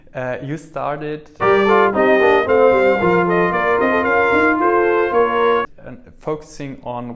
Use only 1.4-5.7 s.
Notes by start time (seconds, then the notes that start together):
1.40 G3 G4 A#4 D5
1.65 F4 A4
1.93 C4 D#4 G4 D#5
2.20 A#3 D4
2.44 A3 C4 C5 F5
2.71 G3
2.99 F3 F4 A#4
3.25 A4 D#5
3.51 A#3 A#4 D5
3.80 C4 D#5
3.91 A4
4.02 C#4 A#4 F5
4.32 D#4
4.59 F4 A4 C5
5.11 A#3 A#4 C#5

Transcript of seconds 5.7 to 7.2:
uh, focusing on